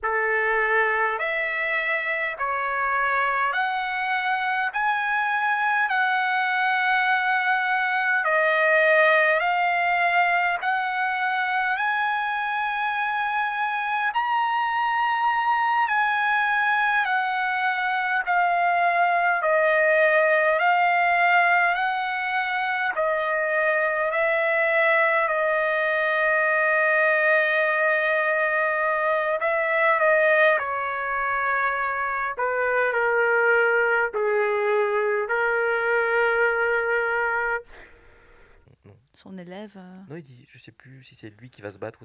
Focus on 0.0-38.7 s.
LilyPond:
\new Staff \with { instrumentName = "trumpet" } { \time 4/4 \tempo 4 = 51 a'4 e''4 cis''4 fis''4 | gis''4 fis''2 dis''4 | f''4 fis''4 gis''2 | ais''4. gis''4 fis''4 f''8~ |
f''8 dis''4 f''4 fis''4 dis''8~ | dis''8 e''4 dis''2~ dis''8~ | dis''4 e''8 dis''8 cis''4. b'8 | ais'4 gis'4 ais'2 | }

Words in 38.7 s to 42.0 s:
Non, Son élève. euh, non il dit, je sais plus si c'est lui qui va se battre ou